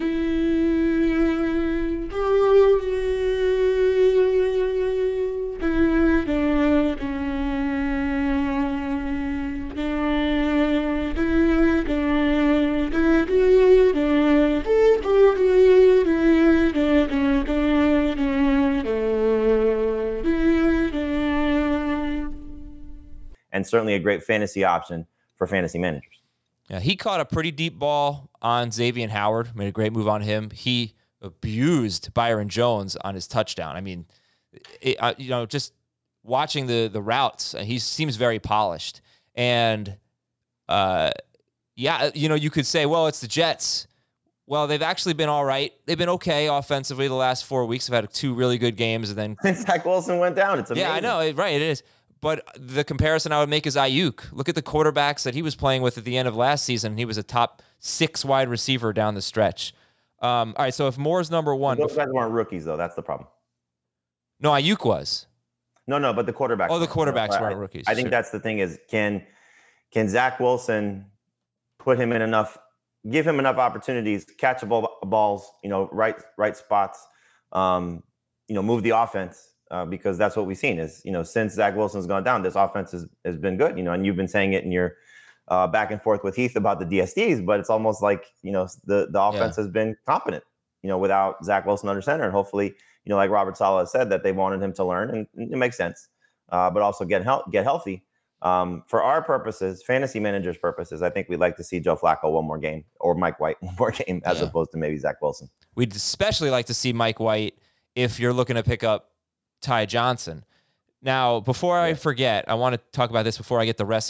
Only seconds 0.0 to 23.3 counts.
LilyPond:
\new Staff \with { instrumentName = "viola" } { \time 4/4 \tempo 4 = 86 e'2. g'4 | fis'1 | e'4 d'4 cis'2~ | cis'2 d'2 |
e'4 d'4. e'8 fis'4 | d'4 a'8 g'8 fis'4 e'4 | d'8 cis'8 d'4 cis'4 a4~ | a4 e'4 d'2 | }